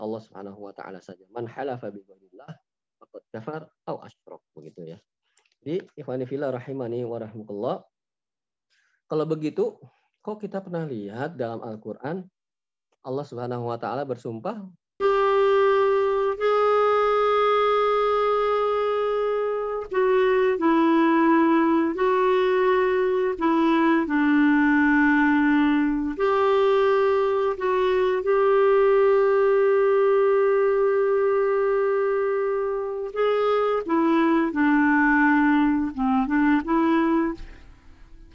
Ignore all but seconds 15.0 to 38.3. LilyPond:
\new Staff \with { instrumentName = "clarinet" } { \time 4/4 \tempo 4 = 86 g'2 gis'2~ | gis'2. fis'4 | e'2 fis'2 | e'4 d'2. |
g'2 fis'4 g'4~ | g'1~ | g'2 gis'4 e'4 | d'2 c'8 d'8 e'4 | }